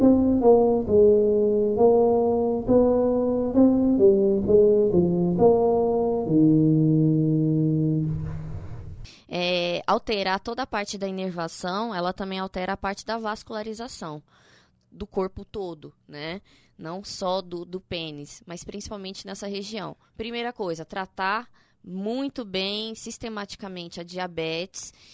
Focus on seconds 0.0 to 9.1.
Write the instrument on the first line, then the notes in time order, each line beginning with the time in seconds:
tuba
0.00 C4
0.41 A#3
0.87 G#3
1.76 A#3
2.67 B3
3.53 C4
3.98 G3
4.46 G#3
4.92 F3
5.38 A#3
6.26 D#3